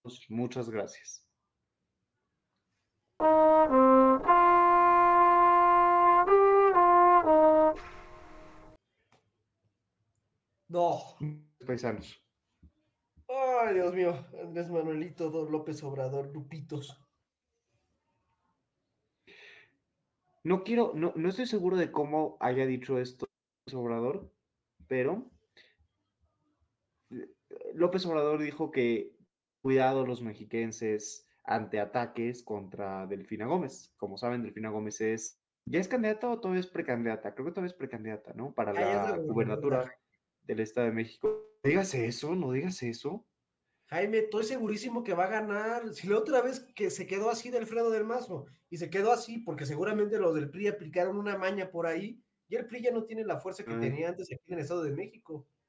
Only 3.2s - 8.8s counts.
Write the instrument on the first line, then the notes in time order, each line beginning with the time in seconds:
trombone
3.20 D#4
3.69 C4
4.27 F4
6.26 G4
6.74 F4
7.24 D#4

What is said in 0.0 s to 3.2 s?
muchas gracias.